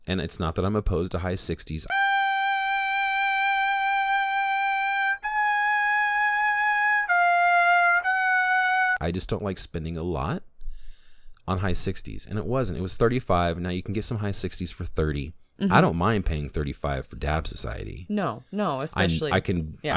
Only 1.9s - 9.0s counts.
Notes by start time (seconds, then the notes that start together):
1.90 G5
5.22 G#5
7.08 F5
8.03 F#5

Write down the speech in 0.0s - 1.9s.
and it's not that I'm opposed to high 60s.